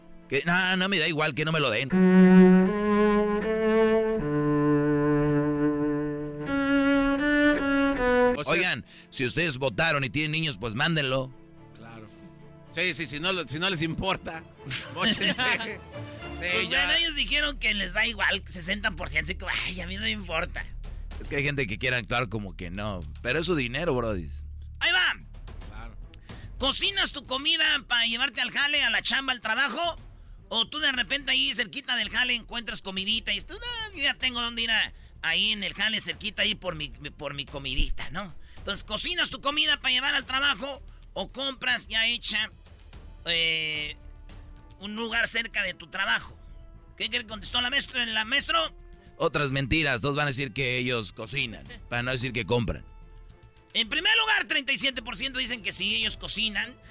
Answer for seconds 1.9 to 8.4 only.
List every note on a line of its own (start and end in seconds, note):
1.91 2.66 F#3
2.66 3.42 G#3
3.43 4.19 A3
4.19 6.46 D3
6.46 7.19 C#4
7.19 7.57 D4
7.58 7.96 C#4
7.97 8.35 B3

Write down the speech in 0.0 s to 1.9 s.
Que, no, no me da igual que no me lo den.